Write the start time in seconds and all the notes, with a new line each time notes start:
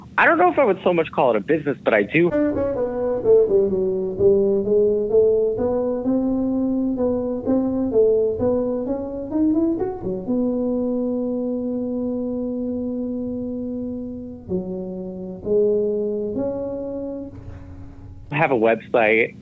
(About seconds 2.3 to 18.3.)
2.30 D4
2.54 C#4
2.75 B3
3.24 A3
3.48 G3
3.69 F#3
4.18 G3
4.64 G#3
5.09 A3
5.57 B3
6.04 C4
6.96 B3
7.46 C4
7.91 A3
8.39 B3
8.86 C#4
9.31 D#4
9.53 E4
9.79 F#4
10.03 F#3
10.26 B3
14.48 F#3
15.44 G#3
16.35 C#4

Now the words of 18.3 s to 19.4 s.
have a website.